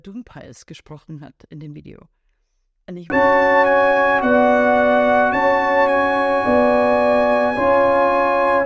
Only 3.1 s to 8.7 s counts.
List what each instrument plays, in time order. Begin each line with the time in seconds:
3.10 tuba C#4, trombone F#4, horn C#5, trumpet A5
3.65 trumpet G#5
4.21 tuba B3, horn D5, trumpet F#5
5.32 tuba C#4, horn C#5, trumpet A5
5.87 trumpet G#5
6.44 tuba B3, horn D5
7.56 tuba C#4, trombone F4, horn C#5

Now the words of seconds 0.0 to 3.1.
Doompiles gesprochen hat in dem Video. Und ich